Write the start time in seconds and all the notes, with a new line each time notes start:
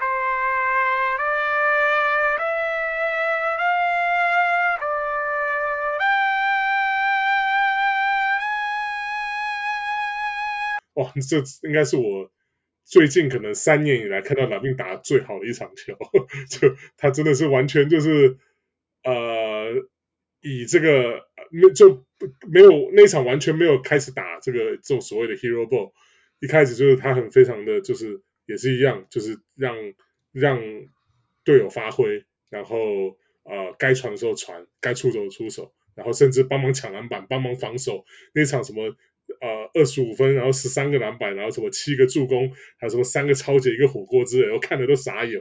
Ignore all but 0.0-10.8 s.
0.00 C5
1.18 D5
2.38 E5
3.58 F5
4.80 D5
5.98 G5
8.39 G#5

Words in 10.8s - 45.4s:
哇，这应该是我 最近可能三年以来看到 LaVine 打最好的一场球，就他真的是完全就是以这个没就 没有那场完全没有开始打这个这种所谓的 Hero Ball。一开始就是他很非常的就是也是一样，就是让让队友发挥，然后呃该传的时候传，该出手出手，然后甚至帮忙抢篮板，帮忙防守。那场什么呃二十五分，然后十三个篮板，然后什么七个助攻，还有什么三个抄截一个火锅之类，我看的都傻眼。